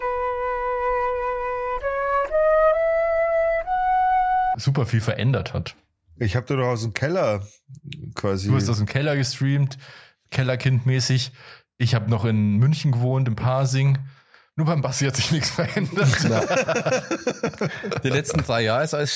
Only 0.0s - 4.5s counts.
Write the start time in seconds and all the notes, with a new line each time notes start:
0.00 B4
1.81 C#5
2.30 D#5
2.72 E5
3.64 F#5